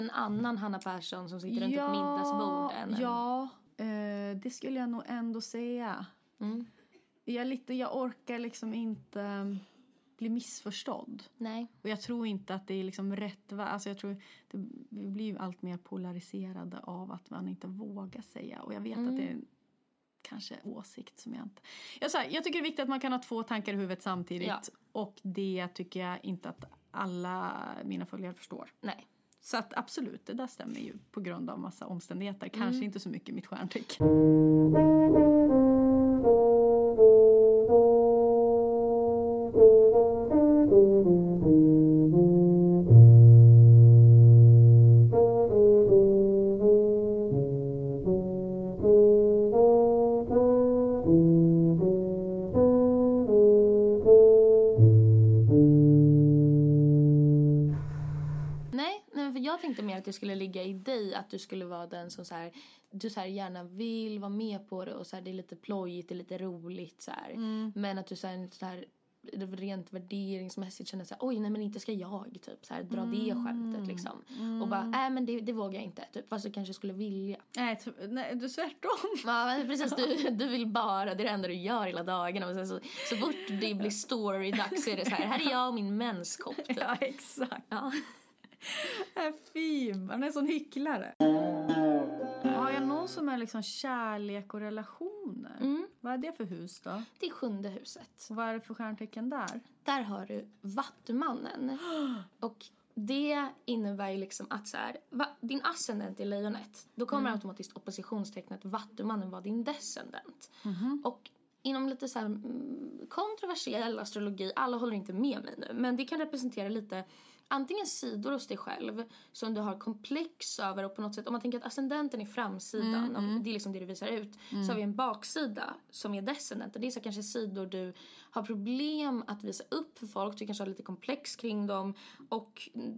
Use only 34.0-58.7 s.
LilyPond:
\new Staff \with { instrumentName = "tuba" } { \time 4/4 \tempo 4 = 81 dis4 dis'8 d'8 c'4 ais4 | a4 ais2~ ais8 a8 | ais8 d'8 g8 f8 dis4 f4 | ais,2. ais8 gis8 |
g4 gis4 cis4 fis4 | gis4 ais4 b4 e4 | fis4 b4 gis4 a4 | a,4 d2. | }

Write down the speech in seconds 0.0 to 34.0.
en annan Hanna Persson som sitter runt ja, ett middagsbord? Än ja, eh, det skulle jag nog ändå säga. Mm jag, lite, jag orkar liksom inte um, bli missförstådd. Nej. Och jag tror inte att det är liksom rätt. Alltså jag tror det, vi blir allt mer polariserade av att man inte vågar säga. Och jag vet mm. att det är kanske åsikt som jag inte... Jag, så här, jag tycker det är viktigt att man kan ha två tankar i huvudet samtidigt. Ja. Och det tycker jag inte att alla mina följare förstår. Nej. Så att absolut, det där stämmer ju på grund av massa omständigheter. Kanske mm. inte så mycket mitt stjärntryck.